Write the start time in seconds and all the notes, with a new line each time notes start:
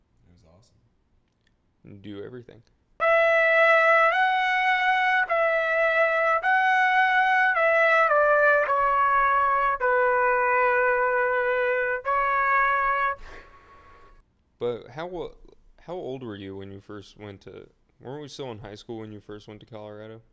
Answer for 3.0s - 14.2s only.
3.00 E5
4.11 F#5
5.28 E5
6.42 F#5
7.55 E5
8.08 D5
8.67 C#5
9.80 B4
12.04 C#5